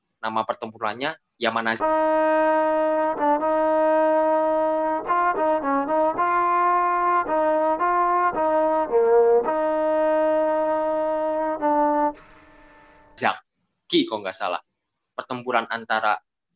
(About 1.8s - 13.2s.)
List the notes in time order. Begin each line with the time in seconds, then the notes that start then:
1.80 D#4
3.17 D4
3.39 D#4
5.08 F4
5.36 D#4
5.62 C#4
5.87 D#4
6.17 F4
7.27 D#4
7.79 F4
8.34 D#4
8.89 A#3
9.45 D#4
11.59 D4